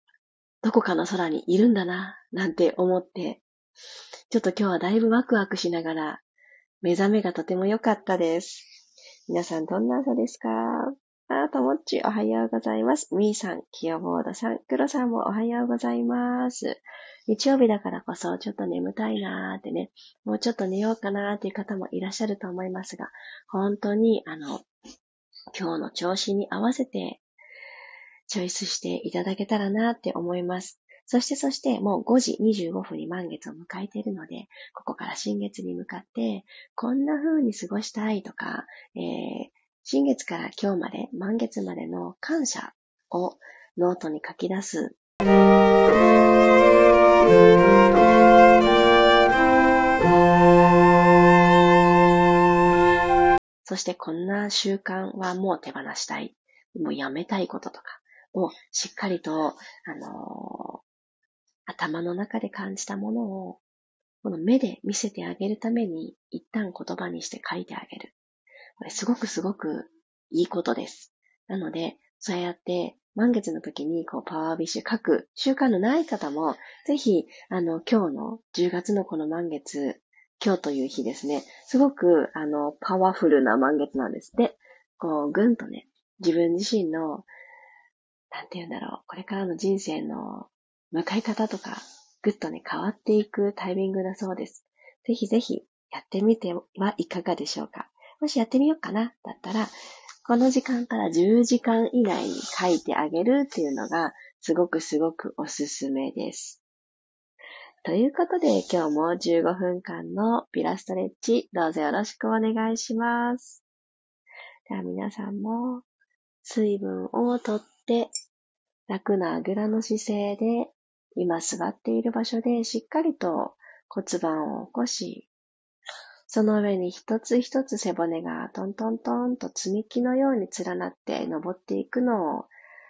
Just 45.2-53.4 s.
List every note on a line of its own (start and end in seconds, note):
45.20 45.88 G3
45.20 45.90 G4
45.20 45.92 A#4
45.20 46.59 D#5
45.91 46.59 A3
45.91 49.31 F4
45.91 46.92 C5
46.59 47.27 A#3
46.59 47.28 D5
46.92 47.25 A#4
47.25 47.60 F3
47.25 47.57 A4
47.25 47.93 C5
47.57 47.94 G3
47.57 47.92 A#4
47.93 48.63 A3
47.93 48.60 C5
47.93 48.61 F5
48.60 49.31 A#3
48.60 49.28 D5
48.60 49.99 G5
49.30 50.00 C4
49.30 49.98 E4
49.30 53.38 C5
49.98 52.72 F3
49.98 53.38 F4
49.98 53.06 A5
52.72 53.38 F4
53.07 53.38 G5